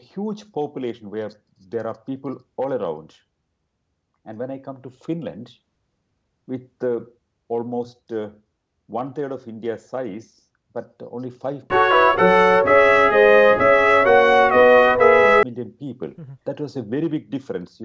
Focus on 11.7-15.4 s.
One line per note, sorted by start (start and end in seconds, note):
11.70 11.91 F#4
11.70 12.18 F#4
11.70 11.90 A4
11.70 12.17 C#5
11.90 12.14 E4
11.90 12.14 B4
12.17 12.64 F#3
12.17 12.64 A4
12.17 13.11 C#5
12.17 12.64 F#5
12.64 13.10 C#4
12.64 14.04 G#4
12.64 13.11 E5
13.10 13.57 G#3
13.10 13.57 C5
13.10 13.58 D#5
13.57 14.05 C#4
13.57 14.51 C#5
13.57 14.05 E5
14.04 14.52 A#3
14.04 14.98 F#4
14.04 14.50 F#5
14.50 14.98 B3
14.50 15.43 B4
14.50 14.97 D#5
14.98 15.21 A#3
14.98 15.43 G#4
14.98 15.43 E5
15.21 15.43 G#3